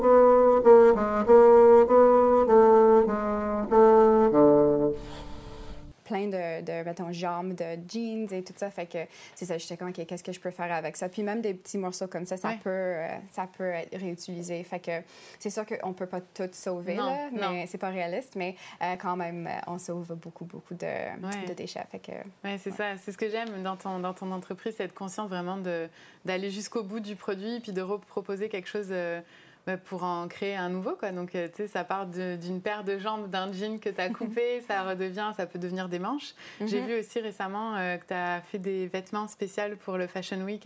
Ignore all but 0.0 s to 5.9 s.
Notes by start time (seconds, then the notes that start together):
0.00 B3
0.63 A#3
0.94 G#3
1.26 A#3
1.86 B3
2.46 A3
3.06 G#3
3.70 A3
4.31 D3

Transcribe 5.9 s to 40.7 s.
plein de, de, mettons, jambes de jeans et tout ça. Fait que c'est ça, j'étais comme, OK, qu'est-ce que je peux faire avec ça? Puis même des petits morceaux comme ça, ça, peut, euh, ça peut être réutilisé. Fait que c'est sûr qu'on peut pas tout sauver, là, mais c'est pas réaliste, mais euh, quand même, euh, on sauve beaucoup, beaucoup de, de déchets. Fait que... Ouais, c'est ça. C'est ce que j'aime dans ton, dans ton entreprise, c'est être conscient vraiment d'aller jusqu'au bout du produit puis de reproposer quelque chose bah, pour en créer un nouveau. Quoi. Donc, euh, tu sais, ça part d'une paire de jambes d'un jean que tu as coupé, ça redevient, ça peut devenir des manches. J'ai mhm. vu aussi récemment euh, que tu as fait des vêtements spéciaux pour le Fashion Week